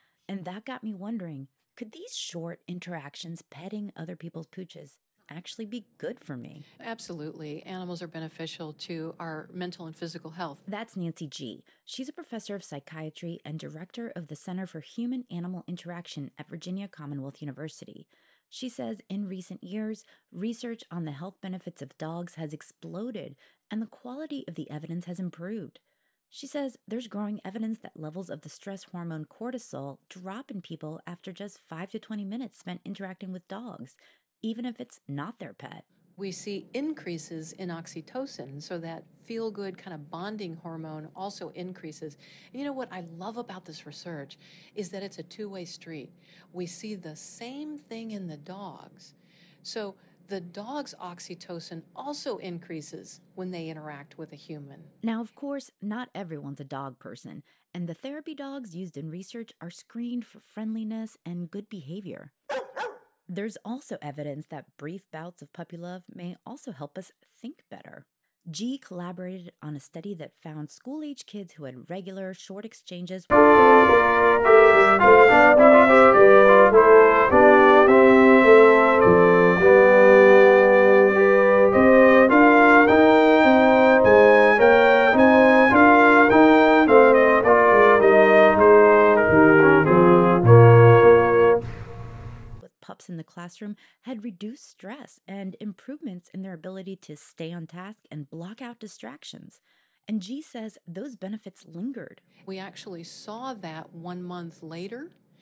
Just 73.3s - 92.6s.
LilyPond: <<
  \new Staff \with { instrumentName = "trumpet" } { \time 4/4 \tempo 4 = 105 d''2 e''4 f''4 | e''4 d''4 c''4 d''4 | e''2 d''2~ | d''2~ d''8. dis''4 f''16~ |
f''8. g''2 gis''4 g''16~ | g''8. gis''4 f''4 g''4 f''16~ | f''16 dis''8 d''4 dis''4 c''4 ais'16~ | ais'4 gis'4 cis''2 | }
  \new Staff \with { instrumentName = "horn" } { \time 4/4 a'4 ais'2 c''8 d''8~ | d''8 c''8 b'4 a'4 g'4~ | g'4 a'2 g'4~ | g'4.~ g'16 b'4 c''4 ais'16~ |
ais'4.~ ais'16 c''2 cis''16~ | cis''8. c''4 ais'2 c''16~ | c''8. ais'2 gis'4~ gis'16 | g'4 f'2. | }
  \new Staff \with { instrumentName = "trombone" } { \time 4/4 f'2 g'4 f'8 d'8 | e'16 f'16 g'4 f'8 e'4 d'4 | c'2. b4~ | b4.~ b16 g'2 f'16~ |
f'8. dis'2. ais'16~ | ais'8. dis'4 f'4 dis'4 c'16~ | c'8. f'4 dis'2~ dis'16~ | dis'8 cis'8 c'4 ais2 | }
  \new Staff \with { instrumentName = "tuba" } { \time 4/4 d'8 c'8 ais4 a8 g8 a8 b8 | c'4 g4 a4 b4 | c'4 a4 f4 g4~ | g2~ g8. c'4 d'16~ |
d'8. dis'4 c'4 gis4 ais16~ | ais8. c'4 d'4 dis'4 a16~ | a8. ais8 gis8 g4 gis4~ gis16 | dis4 f4 ais,4 ais4 | }
>>